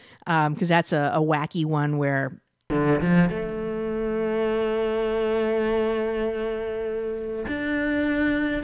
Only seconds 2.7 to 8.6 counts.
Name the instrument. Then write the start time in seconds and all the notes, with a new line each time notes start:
cello
2.70 D3
3.00 F3
3.29 A3
7.47 D4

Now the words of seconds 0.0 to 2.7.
because that's a, a wacky one where